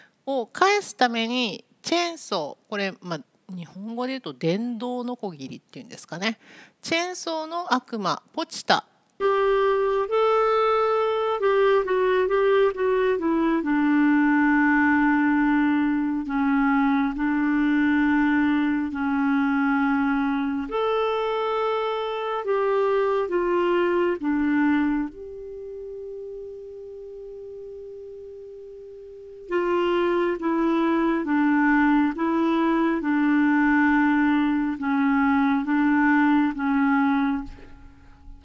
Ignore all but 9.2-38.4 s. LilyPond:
\new Staff \with { instrumentName = "clarinet" } { \time 4/4 \tempo 4 = 68 g'4 a'4. g'8 fis'8 g'8 | fis'8 e'8 d'2. | cis'4 d'2 cis'4~ | cis'4 a'2 g'4 |
f'4 d'4 g'2~ | g'2. f'4 | e'4 d'4 e'4 d'4~ | d'4 cis'4 d'4 cis'4 | }